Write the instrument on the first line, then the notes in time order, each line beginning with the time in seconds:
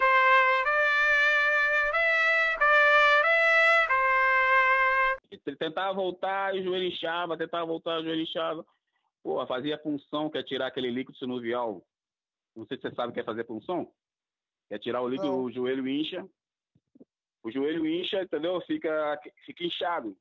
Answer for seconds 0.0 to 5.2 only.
trumpet
0.00 C5
0.65 D5
1.92 E5
2.60 D5
3.23 E5
3.89 C5